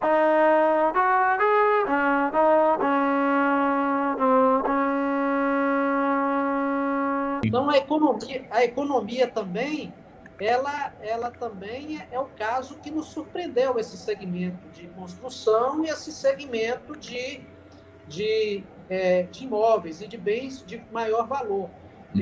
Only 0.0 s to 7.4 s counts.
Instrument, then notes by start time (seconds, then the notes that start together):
trombone
0.02 D#4
0.94 F#4
1.39 G#4
1.86 C#4
2.32 D#4
2.80 C#4
4.17 C4
4.66 C#4